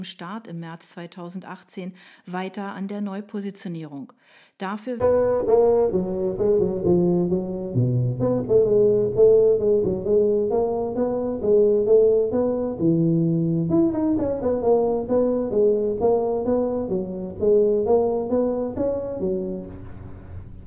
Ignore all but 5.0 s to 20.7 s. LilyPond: \new Staff \with { instrumentName = "tuba" } { \time 4/4 \tempo 4 = 131 b4 ais4 fis4 gis8 fis8 | f4 fis4 b,4 b8 a8 | gis4 a4 gis8 fis8 gis4 | ais4 b4 gis4 a4 |
b4 e2 e'8 dis'8 | cis'8 b8 ais4 b4 gis4 | ais4 b4 fis4 gis4 | ais4 b4 cis'4 fis4 | }